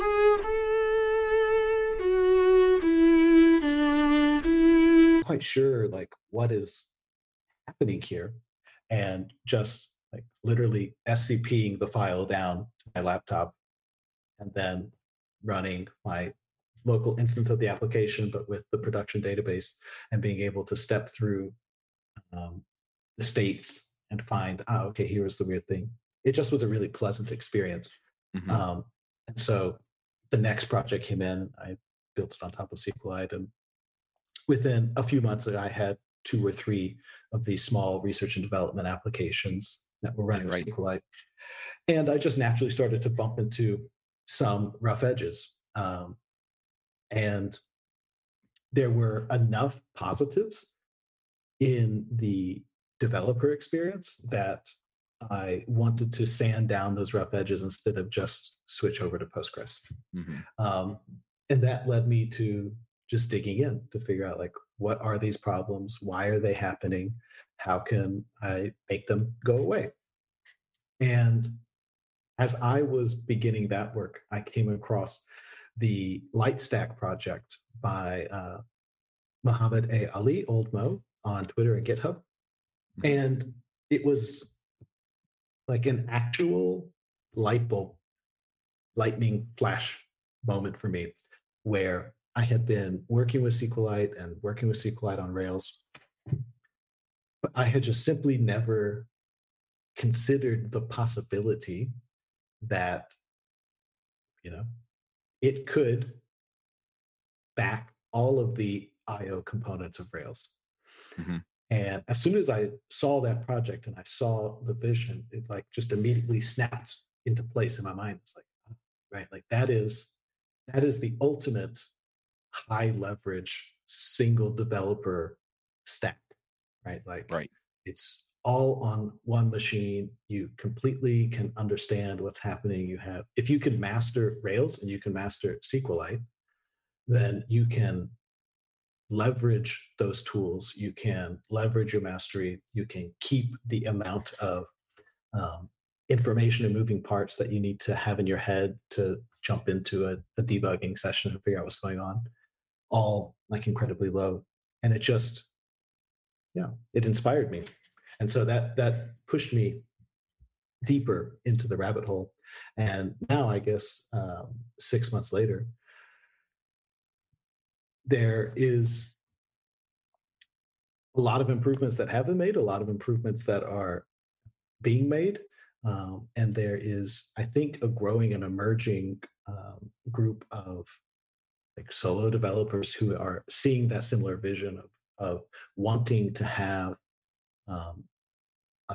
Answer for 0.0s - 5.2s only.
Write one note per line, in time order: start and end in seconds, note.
0.00 0.40 G#4
0.43 1.99 A4
1.99 2.79 F#4
2.82 3.61 E4
3.61 4.41 D4
4.44 5.22 E4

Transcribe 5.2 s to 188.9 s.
quite sure like what is happening here and just like literally SCPing the file down to my laptop and then running my local instance of the application, but with the production database and being able to step through um, the states and find, oh, okay, here is the weird thing. It just was a really pleasant experience. Mm-hmm. Um, and so the next project came in, I built it on top of SQLite. And within a few months, I had two or three of these small research and development applications that were running right. SQLite. And I just naturally started to bump into some rough edges. Um, and there were enough positives in the developer experience that I wanted to sand down those rough edges instead of just switch over to Postgres. Mm-hmm. Um, and that led me to just digging in to figure out like what are these problems why are they happening how can i make them go away and as i was beginning that work i came across the Litestack project by uh, muhammad a ali old mo on twitter and github mm-hmm. and it was like an actual light bulb, lightning flash moment for me where I had been working with SQLite and working with SQLite on Rails, but I had just simply never considered the possibility that, you know, it could back all of the IO components of Rails. Mm-hmm. And as soon as I saw that project and I saw the vision, it like just immediately snapped into place in my mind. It's like, right, like that is that is the ultimate high leverage single developer stack, right? Like right. it's all on one machine. You completely can understand what's happening. You have if you can master Rails and you can master SQLite, then you can leverage those tools. You can leverage your mastery. You can keep the amount of um, information and moving parts that you need to have in your head to jump into a, a debugging session and figure out what's going on, all like incredibly low. And it just, yeah, it inspired me. And so that that pushed me deeper into the rabbit hole. And now, I guess, um, six months later, there is a lot of improvements that have been made, a lot of improvements that are being made. Um, and there is, I think, a growing and emerging um, group of like solo developers who are seeing that similar vision of, of wanting to have um, a